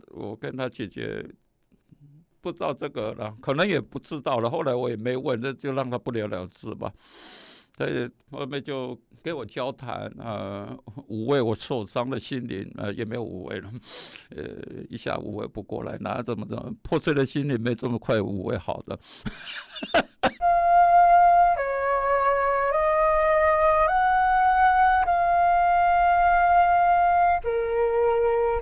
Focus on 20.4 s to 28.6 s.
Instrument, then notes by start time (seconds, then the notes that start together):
flute
20.40 F5
21.56 C#5
22.72 D#5
23.87 F#5
25.05 F5
27.43 A#4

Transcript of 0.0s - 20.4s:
我跟他姐姐不知道这个了，可能也不知道了。后来我也没问，那就让他不了了之吧。所以二妹就跟我交谈啊，抚慰我受伤的心灵，呃，也没有抚慰了，呃，一下抚慰不过来，哪怎么着，破碎的心灵没这么快抚慰好的，